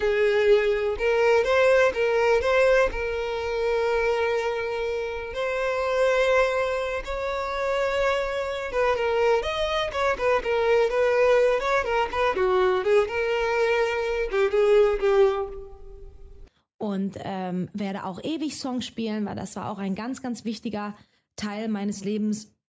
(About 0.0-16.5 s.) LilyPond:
\new Staff \with { instrumentName = "violin" } { \time 4/4 \tempo 4 = 124 gis'2 ais'4 c''4 | ais'4 c''4 ais'2~ | ais'2. c''4~ | c''2~ c''8 cis''4.~ |
cis''2 b'8 ais'4 dis''8~ | dis''8 cis''8 b'8 ais'4 b'4. | cis''8 ais'8 b'8 fis'4 gis'8 ais'4~ | ais'4. g'8 gis'4 g'4 | }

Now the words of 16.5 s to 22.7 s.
Und ähm, werde auch ewig Songs spielen, weil das war auch ein ganz, ganz wichtiger Teil meines Lebens.